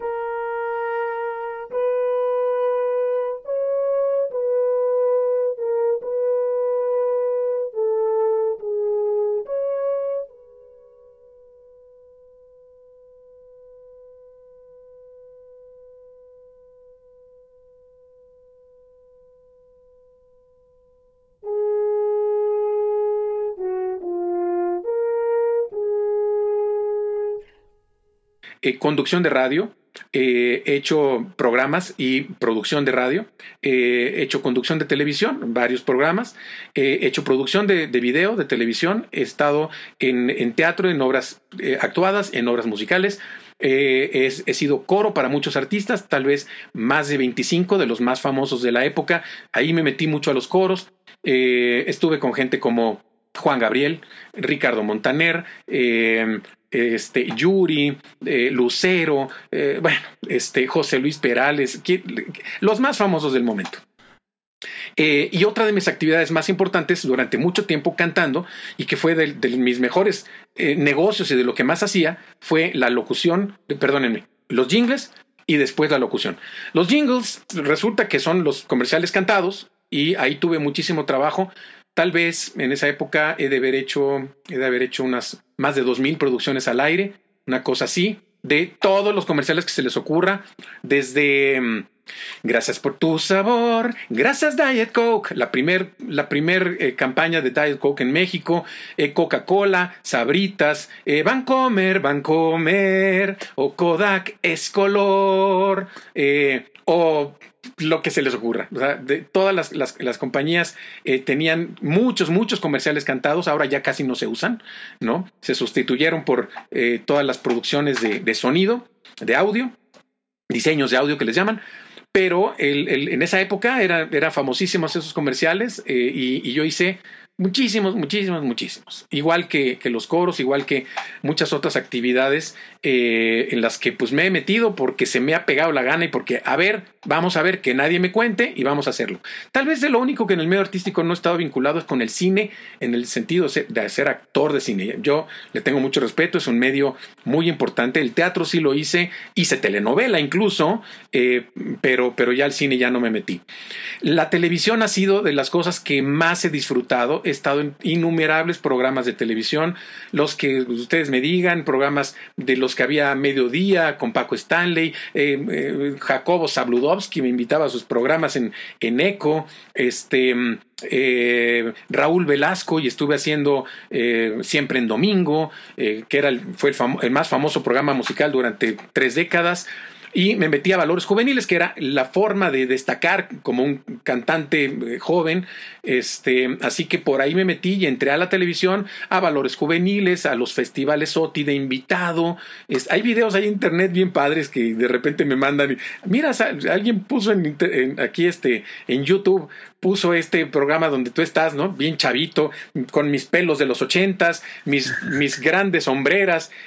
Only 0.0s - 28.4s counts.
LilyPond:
\new Staff \with { instrumentName = "horn" } { \time 4/4 \tempo 4 = 70 ais'2 b'2 | cis''4 b'4. ais'8 b'4~ | b'4 a'4 gis'4 cis''4 | b'1~ |
b'1~ | b'1~ | b'4 gis'2~ gis'8 fis'8 | f'4 ais'4 gis'2 | }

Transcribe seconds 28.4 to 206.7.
eh, conducción de radio, eh, he hecho programas y producción de radio, eh, he hecho conducción de televisión, varios programas, he hecho producción de, video, de televisión, he estado en, teatro, en obras actuadas, en obras musicales, he, sido coro para muchos artistas, tal vez más de 25 de los más famosos de la época. Ahí me metí mucho a los coros. Eh, estuve con gente como Juan Gabriel, Ricardo Montaner, eh, este, Yuri, eh, Lucero, bueno, este, José Luis Perales, los más famosos del momento. Eh, y otra de mis actividades más importantes durante mucho tiempo cantando y que fue de, mis mejores eh, negocios y de lo que más hacía fue la locución, perdónenme, los jingles y después la locución. Los jingles resulta que son los comerciales cantados y ahí tuve muchísimo trabajo. Tal vez en esa época he de haber hecho, he de haber hecho unas más de 2.000 producciones al aire, una cosa así, de todos los comerciales que se les ocurra, desde mm, Gracias por tu sabor. Gracias Diet Coke. La primer, la primer eh, campaña de Diet Coke en México. Eh, Coca-Cola, Sabritas, eh, Vancomer, Vancomer. O Kodak es color. O lo que se les ocurra. todas las, las, compañías tenían muchos, muchos comerciales cantados, ahora ya casi no se usan, ¿no? Se sustituyeron por todas las producciones de, de, sonido, de audio, diseños de audio que les llaman, pero el, en esa época era, era famosísimos esos comerciales eh, y, yo hice Muchísimos, muchísimos, muchísimos. Igual que, los coros, igual que muchas otras actividades eh, en las que pues me he metido porque se me ha pegado la gana y porque, a ver, vamos a ver que nadie me cuente y vamos a hacerlo. Tal vez de lo único que en el medio artístico no he estado vinculado es con el cine en el sentido de ser actor de cine. Yo le tengo mucho respeto, es un medio muy importante. El teatro sí lo hice, hice telenovela incluso, eh, pero, pero ya el cine ya no me metí. La televisión ha sido de las cosas que más he disfrutado he estado en innumerables programas de televisión, los que ustedes me digan, programas de los que había mediodía con Paco Stanley, eh, eh, Jacobo Zabludovsky me invitaba a sus programas en, en ECO, este, eh, Raúl Velasco y estuve haciendo siempre en domingo, que era fue el más famoso programa musical durante tres décadas y me metí a Valores Juveniles, que era la forma de destacar como un cantante eh, joven. Este, así que por ahí me metí y entré a la televisión, a Valores Juveniles, a los festivales OTI de invitado. hay videos en internet bien padres que de repente me mandan. Mira, alguien puso en, aquí este, en YouTube puso este programa donde tú estás, ¿no? Bien chavito, con mis pelos de los ochentas, mis, mis grandes sombreras.